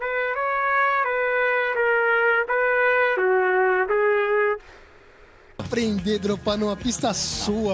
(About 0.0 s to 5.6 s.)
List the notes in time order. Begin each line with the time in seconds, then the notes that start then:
0.00 B4
0.35 C#5
1.04 B4
1.75 A#4
2.48 B4
3.17 F#4
3.89 G#4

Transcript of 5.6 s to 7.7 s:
aprender a dropar numa pista sua.